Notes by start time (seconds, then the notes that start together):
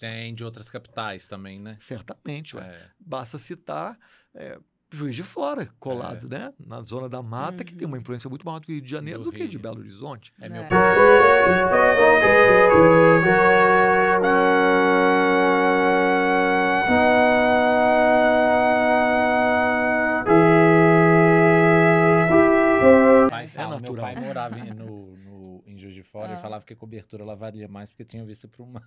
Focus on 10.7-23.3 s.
10.70 F#3 F#4 A#4 C#5
10.94 G#3 B4
11.19 A#3 C#5
11.46 F#3
11.71 B3 D#5
11.95 A#3 D#4
12.20 G#3 G#4 B4
12.46 F#3
12.69 E3 C#5
13.22 F#3 F#4 A#4
14.21 C#4 F#5
16.86 B3 D#4 B4
20.25 E3 G#4 E5
22.29 E4 G4
22.80 C4 C5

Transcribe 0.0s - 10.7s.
Tem de outras capitais também, né? Certamente. É. Basta citar é, Juiz de Fora, colado, né? Na zona da mata, que tem uma influência muito maior do Rio de Janeiro Do do, que de. Belo Horizonte. É, meu É.